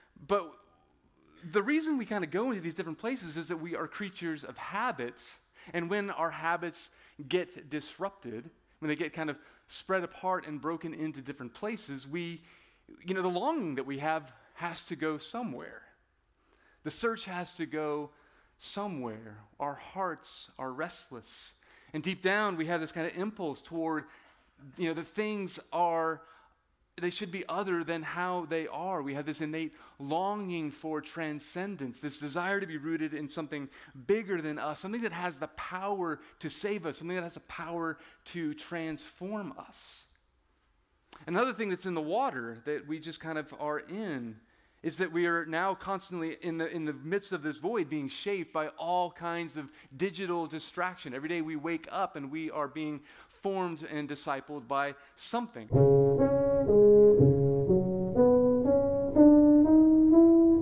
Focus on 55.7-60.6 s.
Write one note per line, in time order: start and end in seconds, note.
55.73 56.18 C#3
56.18 56.67 C#4
56.67 57.16 G#3
57.19 57.67 C#3
57.67 58.15 F#3
58.15 58.64 B3
58.64 59.13 C#4
59.15 59.64 D4
59.64 60.11 D#4
60.11 60.60 E4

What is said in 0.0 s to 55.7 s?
But the reason we kind of go into these different places is that we are creatures of habits, and when our habits get disrupted, when they get kind of spread apart and broken into different places, we, you know, the longing that we have has to go somewhere. The search has to go somewhere. Our hearts are restless. And deep down, we have this kind of impulse toward, you know, that things are, they should be other than how they are. We have this innate longing for transcendence, this desire to be rooted in something bigger than us, something that has the power to save us, something that has the power to transform us. Another thing that's in the water that we just kind of are in is that we are now constantly in the, in the midst of this void being shaped by all kinds of digital distraction. Every day we wake up and we are being formed and discipled by something.